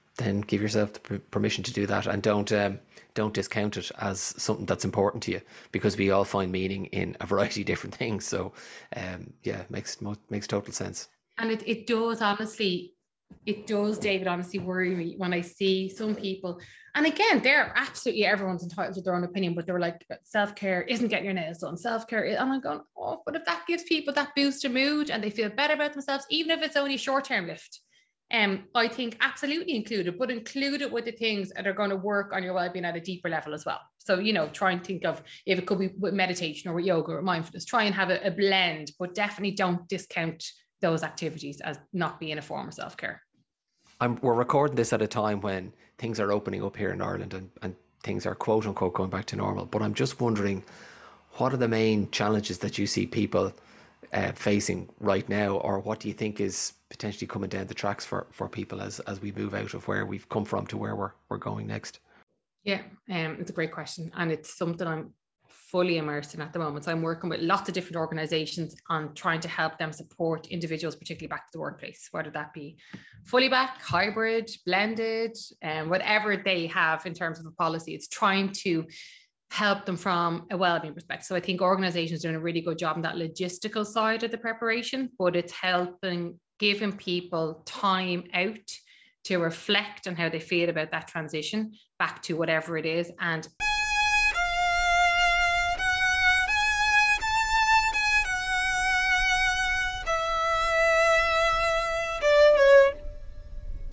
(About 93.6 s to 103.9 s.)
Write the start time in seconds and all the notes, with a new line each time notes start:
93.60 G#5
94.34 F5
95.78 F#5
96.47 G#5
97.21 A5
97.93 G#5
98.24 F#5
100.06 E5
102.21 D5
102.56 C#5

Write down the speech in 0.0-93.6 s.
then give yourself the permission to do that and don't um, don't discount it as something that's important to you because we all find meaning in a variety of different things. So um, yeah makes makes total sense. And it, it does honestly it does david honestly worry me when i see some people. And again they're absolutely everyone's entitled to their own opinion but they're like self-care isn't getting your nails done. Self-care and i'm going oh but if that gives people that boost of mood and they feel better about themselves even if it's only short-term lift um, I think absolutely included, but include it with the things that are going to work on your well-being at a deeper level as well. So, you know, try and think of if it could be with meditation or with yoga or mindfulness, try and have a, a blend, but definitely don't discount those activities as not being a form of self-care. I'm, we're recording this at a time when things are opening up here in Ireland and, and things are quote unquote going back to normal. But I'm just wondering, what are the main challenges that you see people uh, facing right now, or what do you think is potentially coming down the tracks for, for people as as we move out of where we've come from to where we're we're going next? Yeah, um, it's a great question. And it's something I'm fully immersed in at the moment. So I'm working with lots of different organizations on trying to help them support individuals, particularly back to the workplace, whether that be fully back, hybrid, blended, and um, whatever they have in terms of a policy. It's trying to help them from a well-being perspective. So I think organizations are doing a really good job on that logistical side of the preparation, but it's helping giving people time out to reflect on how they feel about that transition back to whatever it is and